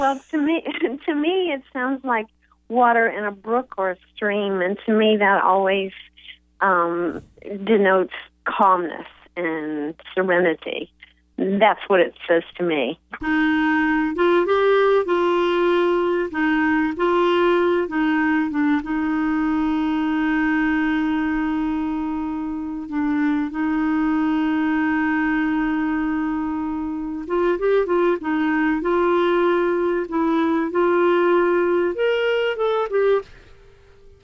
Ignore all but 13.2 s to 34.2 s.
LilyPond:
\new Staff \with { instrumentName = "clarinet" } { \time 4/4 \tempo 4 = 96 dis'4. f'8 g'4 f'4~ | f'4 dis'4 f'4. dis'8~ | dis'8 d'8 dis'2.~ | dis'2.~ dis'8 d'8~ |
d'8 dis'2.~ dis'8~ | dis'2~ dis'8 f'8 g'8 f'8 | dis'4 f'2 e'4 | f'2 ais'4 a'8 g'8 | }